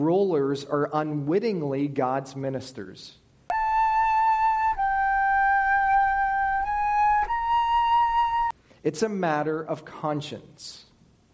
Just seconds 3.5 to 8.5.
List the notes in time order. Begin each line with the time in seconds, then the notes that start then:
3.50 A5
4.76 G5
6.62 G#5
7.27 A#5